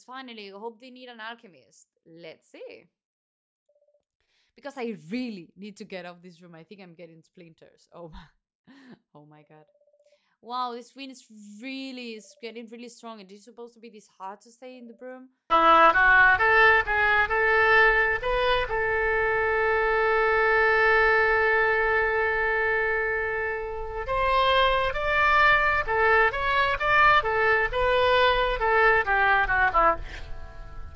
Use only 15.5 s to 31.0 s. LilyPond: \new Staff \with { instrumentName = "oboe" } { \time 4/4 \tempo 4 = 133 e'4 fis'4 a'4 gis'4 | a'2 b'4 a'4~ | a'1~ | a'1~ |
a'2. c''4~ | c''4 d''2 a'4 | cis''4 d''4 a'4 b'4~ | b'4 a'4 g'4 fis'8 e'8 | }